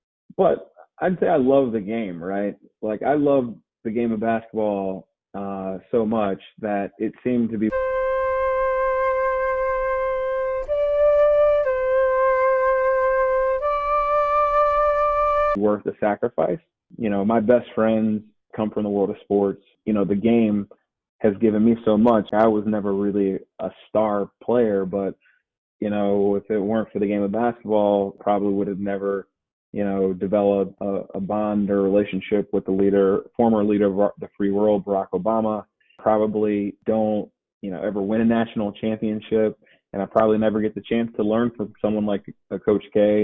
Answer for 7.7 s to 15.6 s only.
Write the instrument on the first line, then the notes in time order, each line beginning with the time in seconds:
flute
7.70 C5
10.67 D5
11.64 C5
13.60 D5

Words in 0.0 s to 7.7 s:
but I'd say I love the game, right? Like I love the game of basketball uh, so much that it seemed to be